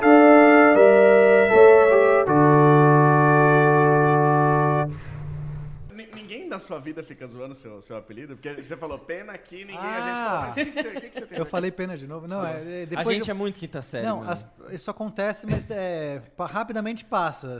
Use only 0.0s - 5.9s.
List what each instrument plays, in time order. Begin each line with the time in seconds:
0.00 tuba D4, trombone A4, horn D5, trumpet F5
0.74 tuba G3, trombone A#4, trumpet E5
1.49 tuba A3, trombone A4, horn C#5
1.90 trombone G4
2.26 tuba D3, trombone F#4, horn A4, trumpet D5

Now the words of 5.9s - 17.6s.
ninguém da sua vida fica zoando seu, seu apelido, porque você falou pena que ninguém. A Ah. gente falou, mas o que, que, que você tem a Eu ver? falei pena de novo? Não, é, é, a depois gente eu- é muito quinta série. Não, as- isso acontece, mas é, rapidamente passa.